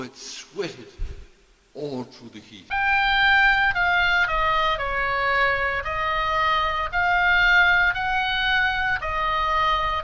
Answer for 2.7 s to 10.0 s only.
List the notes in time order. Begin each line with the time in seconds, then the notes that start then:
2.70 G5
3.74 F5
4.27 D#5
4.78 C#5
5.84 D#5
6.92 F5
7.94 F#5
9.01 D#5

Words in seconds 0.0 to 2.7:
had sweated all through the heat